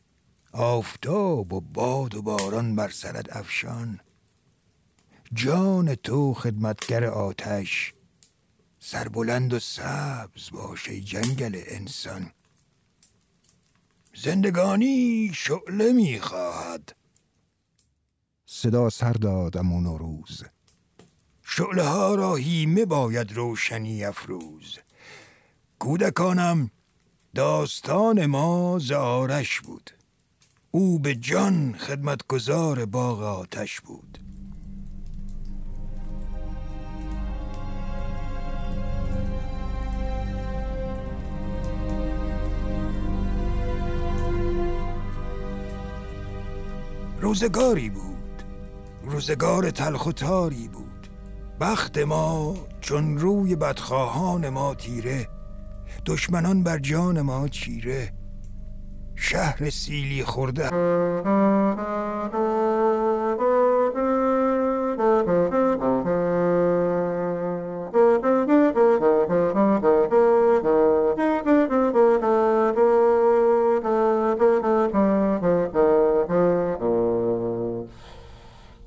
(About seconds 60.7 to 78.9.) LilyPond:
\new Staff \with { instrumentName = "bassoon" } { \time 4/4 \tempo 4 = 112 f4 g4 gis4 a4~ | a4 b4 c'2 | a8 f8 c'8 c8 f2~ | f4. ais8 c'8 d'8 ais8 dis8 |
f8 g8 dis8 ais4 dis4 dis'8 | d'8 c'8 ais8 a4 ais4.~ | ais8 a4 ais8 a8 g4 f8 | dis4 f4 ais,2 | }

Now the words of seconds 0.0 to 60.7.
آفتاب و باد و باران بر سرت افشان. جان تو خدمتگر آتش. سربلند و سبز باشه جنگل انسان. زندگانی شعله می‌خواهد صدا سر دادم و روز شعله ها را هیمه باید روشنی افروز. کودکانم داستان ما زارش بود. او به جان خدمتگزار باغ آتش بود. روزگاری بود. روزگار تلخ و تاری بود. بخت ما چون روی بدخواهان ما تیره دشمنان بر جان ما چیره. شهر سیلی خورده